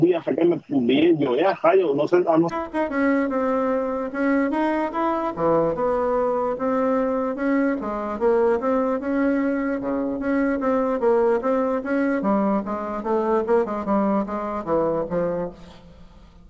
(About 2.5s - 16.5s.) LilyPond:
\new Staff \with { instrumentName = "bassoon" } { \time 4/4 \tempo 4 = 148 e'8 dis'8 cis'4 c'2 | cis'4 dis'4 e'4 e4 | b2 c'2 | cis'4 gis4 ais4 c'4 |
cis'2 cis4 cis'4 | c'4 ais4 c'4 cis'4 | g4 gis4 a4 ais8 gis8 | g4 gis4 e4 f4 | }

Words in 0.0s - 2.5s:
días, fue que me vi, yo ya, fallo, no sé, no